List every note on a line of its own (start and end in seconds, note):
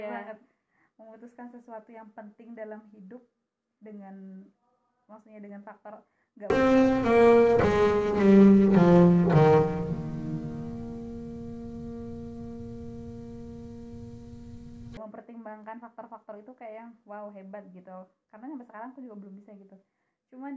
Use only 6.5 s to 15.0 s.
6.50 7.03 C4
7.03 7.60 A#3
7.62 8.19 G#3
8.19 8.75 G3
8.75 9.31 F3
9.33 9.89 D#3
9.89 14.97 A#3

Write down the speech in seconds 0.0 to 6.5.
banget. Memutuskan sesuatu yang penting dalam hidup dengan maksudnya dengan faktor nggak